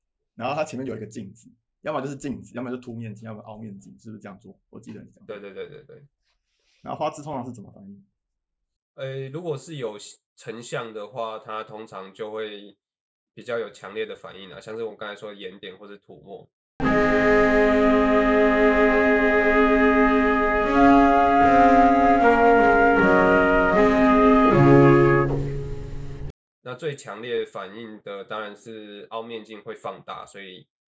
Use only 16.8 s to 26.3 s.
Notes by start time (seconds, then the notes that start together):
16.80 G#3 C4 G#4
16.87 D#5
20.64 C#4
20.72 F5
21.45 C4
22.21 A#3 A#4
22.59 G#3
23.00 F#3 D#5
23.75 G#3 C4 G#4
24.51 C#3 F4 C#5